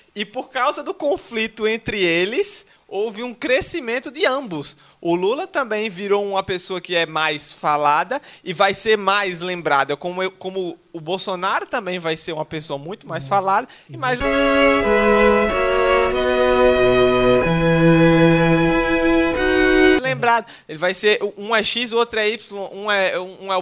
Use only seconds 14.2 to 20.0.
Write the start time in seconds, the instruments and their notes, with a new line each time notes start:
14.20 cello C#4, viola G#4, violin C#5 E5
14.82 cello G#3, violin B4
15.48 cello A#3, viola F#4, violin C#5
16.10 cello B3, violin B4 D#5
16.76 cello B2
17.41 cello E3, viola E4, violin G#5
18.70 cello E4
19.36 cello D#4, viola F#4, violin F#5